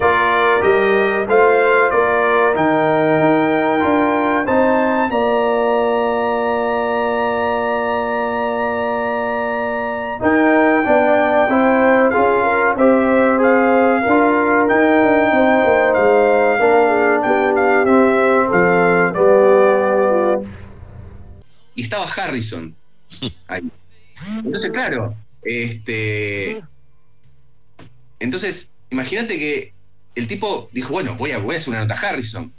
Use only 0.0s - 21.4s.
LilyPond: <<
  \new Staff \with { instrumentName = "trumpet" } { \time 4/4 \tempo 4 = 94 d''4 dis''4 f''4 d''4 | g''2. a''4 | ais''1~ | ais''1 |
g''2. f''4 | e''4 f''2 g''4~ | g''4 f''2 g''8 f''8 | e''4 f''4 d''2 | }
  \new Staff \with { instrumentName = "horn" } { \time 4/4 ais'2 c''4 ais'4~ | ais'2. c''4 | d''1~ | d''1 |
ais'4 d''4 c''4 gis'8 ais'8 | c''2 ais'2 | c''2 ais'8 gis'8 g'4~ | g'4 a'4 g'4. f'8 | }
  \new Staff \with { instrumentName = "trombone" } { \time 4/4 f'4 g'4 f'2 | dis'2 f'4 dis'4 | f'1~ | f'1 |
dis'4 d'4 e'4 f'4 | g'4 gis'4 f'4 dis'4~ | dis'2 d'2 | c'2 b2 | }
  \new Staff \with { instrumentName = "tuba" } { \time 4/4 ais4 g4 a4 ais4 | dis4 dis'4 d'4 c'4 | ais1~ | ais1 |
dis'4 b4 c'4 cis'4 | c'2 d'4 dis'8 d'8 | c'8 ais8 gis4 ais4 b4 | c'4 f4 g2 | }
>>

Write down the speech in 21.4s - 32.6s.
y estaba Harrison ahí. Entonces, claro, este. Entonces, imagínate que el tipo dijo, bueno, voy a, voy a hacer una nota a Harrison.